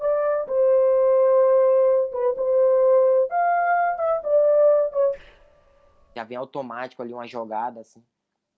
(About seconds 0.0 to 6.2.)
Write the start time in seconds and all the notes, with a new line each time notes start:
0.00 D5
0.47 C5
2.12 B4
2.37 C5
3.30 F5
3.98 E5
4.23 D5
4.92 C#5